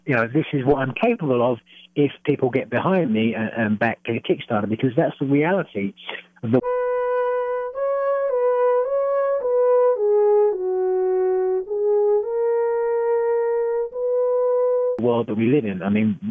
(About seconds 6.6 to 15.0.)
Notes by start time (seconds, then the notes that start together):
6.61 B4
7.73 C#5
8.29 B4
8.84 C#5
9.41 B4
9.96 G#4
10.52 F#4
11.66 G#4
12.23 A#4
13.92 B4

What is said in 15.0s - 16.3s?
world that we live in. I mean,